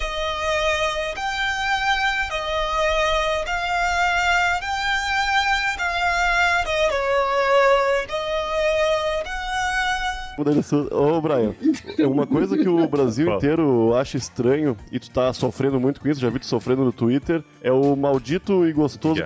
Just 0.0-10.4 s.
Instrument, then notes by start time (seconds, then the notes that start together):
violin
0.00 D#5
1.15 G5
2.30 D#5
3.46 F5
4.61 G5
5.78 F5
6.65 D#5
6.90 C#5
8.08 D#5
9.25 F#5